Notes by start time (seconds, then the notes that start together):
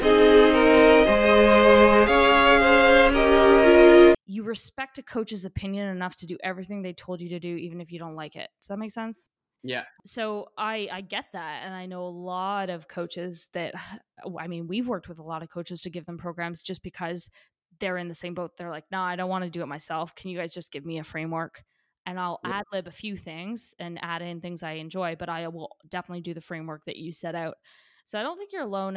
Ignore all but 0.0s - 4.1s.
0.00 C4 D#4 G#4 D#5
0.53 A#4
1.05 G#3 G#4 C5
2.06 C#4 C#5 F5
2.59 C5
3.12 G4 A#4 D#5
3.64 F4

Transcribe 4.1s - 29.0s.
you respect a coach's opinion enough to do everything they told you to do, even if you don't like it. Does that make sense? Yeah. So I I get that and I know a lot of coaches that I mean we've worked with a lot of coaches to give them programs just because they're in the same boat. They're like, "No, I don't want to do it myself. Can you guys just give me a framework?" And I'll yeah. ad lib a few things and add in things I enjoy, but I will definitely do the framework that you set out. So I don't think you're alone.